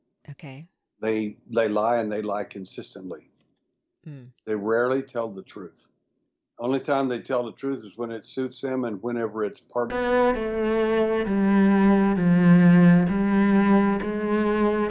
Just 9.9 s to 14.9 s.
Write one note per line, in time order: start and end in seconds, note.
9.90 10.34 B3
10.34 11.25 A3
11.25 12.15 G3
12.15 13.06 F3
13.09 14.00 G3
14.02 14.90 G#3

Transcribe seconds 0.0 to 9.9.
Okay. They they lie and they lie consistently. Mm. They rarely tell the truth. Only time they tell the truth is when it suits them and whenever it's part